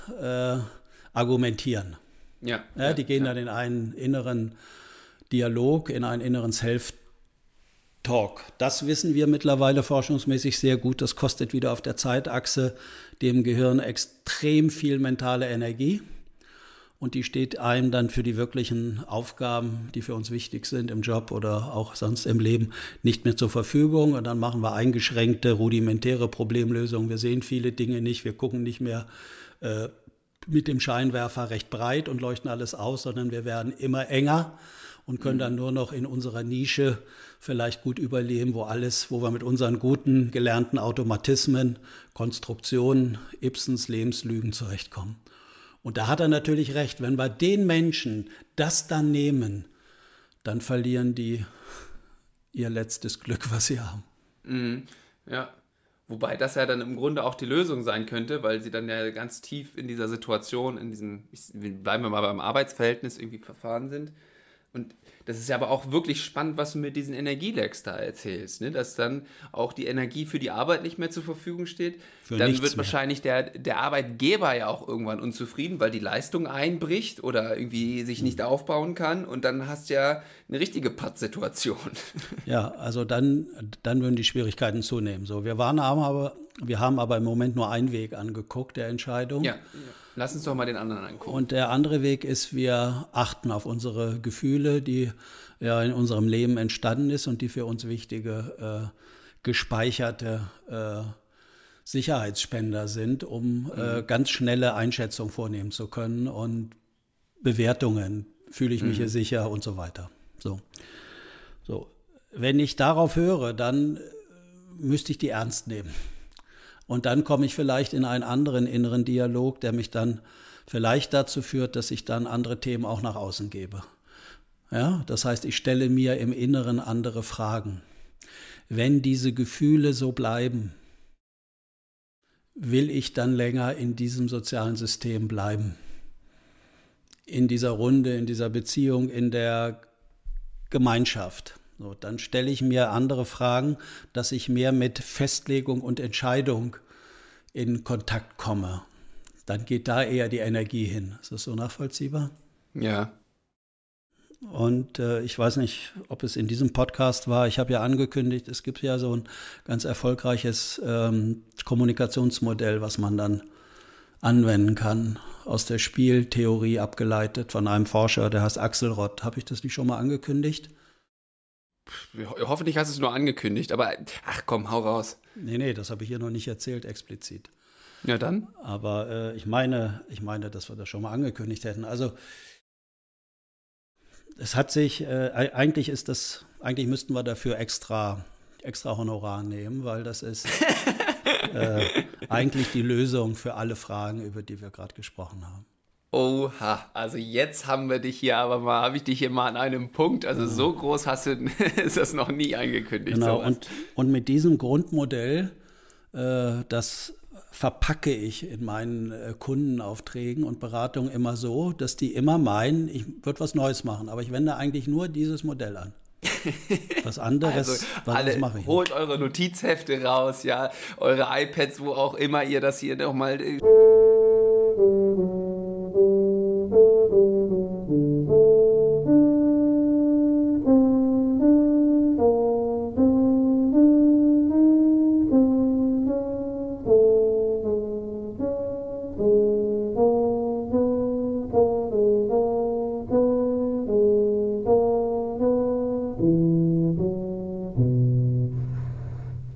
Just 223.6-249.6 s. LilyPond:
\new Staff \with { instrumentName = "tuba" } { \time 4/4 \tempo 4 = 77 a4. g8 fis4 g4 | a8 g8 fis8 d8 a4 d'4~ | d'4 c'4 d'4 ais4 | c'4 d'4 dis'4 c'4 |
cis'4 a4 gis4 cis'4 | gis4 ais4 b4 ais8 gis8 | ais4 b4 gis4 ais4 | b4 e4 fis4 b,4 | }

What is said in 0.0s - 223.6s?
äh, argumentieren. Ja, ja, die gehen ja. dann in einen inneren Dialog, in einen inneren Self-Talk. Das wissen wir mittlerweile forschungsmäßig sehr gut. Das kostet wieder auf der Zeitachse dem Gehirn extrem viel mentale Energie und die steht einem dann für die wirklichen Aufgaben, die für uns wichtig sind im Job oder auch sonst im Leben, nicht mehr zur Verfügung. Und dann machen wir eingeschränkte, rudimentäre Problemlösungen. Wir sehen viele Dinge nicht, wir gucken nicht mehr äh, mit dem Scheinwerfer recht breit und leuchten alles aus, sondern wir werden immer enger und können dann nur noch in unserer Nische vielleicht gut überleben, wo alles, wo wir mit unseren guten gelernten Automatismen, Konstruktionen, Ibsens Lebenslügen zurechtkommen. Und da hat er natürlich recht, wenn wir den Menschen das dann nehmen, dann verlieren die ihr letztes Glück, was sie haben. Mhm. Ja. Wobei das ja dann im Grunde auch die Lösung sein könnte, weil sie dann ja ganz tief in dieser Situation, in diesem, bleiben wir mal beim Arbeitsverhältnis irgendwie verfahren sind und das ist ja aber auch wirklich spannend, was du mit diesen Energielecks da erzählst, ne? dass dann auch die Energie für die Arbeit nicht mehr zur Verfügung steht. Für dann wird wahrscheinlich der, der Arbeitgeber ja auch irgendwann unzufrieden, weil die Leistung einbricht oder irgendwie sich nicht aufbauen kann und dann hast du ja eine richtige Pattsituation. Ja, also dann, dann würden die Schwierigkeiten zunehmen. So, wir waren aber, wir haben aber im Moment nur einen Weg angeguckt der Entscheidung. Ja. Lass uns doch mal den anderen angucken. Und der andere Weg ist, wir achten auf unsere Gefühle, die ja in unserem Leben entstanden ist und die für uns wichtige, äh, gespeicherte äh, Sicherheitsspender sind, um äh, mhm. äh, ganz schnelle Einschätzungen vornehmen zu können und Bewertungen, fühle ich mich mhm. hier sicher und so weiter. So. So. Wenn ich darauf höre, dann äh, müsste ich die ernst nehmen. Und dann komme ich vielleicht in einen anderen inneren Dialog, der mich dann vielleicht dazu führt, dass ich dann andere Themen auch nach außen gebe. Ja, das heißt, ich stelle mir im Inneren andere Fragen. Wenn diese Gefühle so bleiben, will ich dann länger in diesem sozialen System bleiben? In dieser Runde, in dieser Beziehung, in der Gemeinschaft? So, dann stelle ich mir andere Fragen, dass ich mehr mit Festlegung und Entscheidung in Kontakt komme. Dann geht da eher die Energie hin. Ist das so nachvollziehbar? Ja. Und äh, ich weiß nicht, ob es in diesem Podcast war. Ich habe ja angekündigt, es gibt ja so ein ganz erfolgreiches ähm, Kommunikationsmodell, was man dann anwenden kann, aus der Spieltheorie abgeleitet von einem Forscher, der heißt Axel Rott. Habe ich das nicht schon mal angekündigt? Hoffentlich hast du es nur angekündigt, aber ach komm, hau raus. Nee, nee, das habe ich hier noch nicht erzählt, explizit. Ja, dann? Aber äh, ich meine, ich meine, dass wir das schon mal angekündigt hätten. Also es hat sich, äh, eigentlich ist das, eigentlich müssten wir dafür extra, extra Honorar nehmen, weil das ist äh, eigentlich die Lösung für alle Fragen, über die wir gerade gesprochen haben. Oha, also jetzt haben wir dich hier aber mal, habe ich dich hier mal an einem Punkt. Also so groß hast du ist das noch nie angekündigt. Genau, und, und mit diesem Grundmodell, äh, das verpacke ich in meinen äh, Kundenaufträgen und Beratungen immer so, dass die immer meinen, ich würde was Neues machen, aber ich wende eigentlich nur dieses Modell an. Was anderes, also, was alle, mache ich. Holt eure Notizhefte raus, ja, eure iPads, wo auch immer ihr das hier nochmal äh,